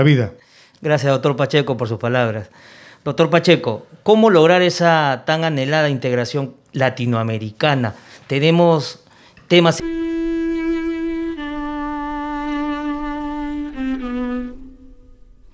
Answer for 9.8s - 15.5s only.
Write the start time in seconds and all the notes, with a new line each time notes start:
9.80 E4
11.36 D4
13.74 C4
14.00 B3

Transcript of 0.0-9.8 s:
vida. Gracias, doctor Pacheco, por sus palabras. Doctor Pacheco, ¿cómo lograr esa tan anhelada integración latinoamericana? Tenemos temas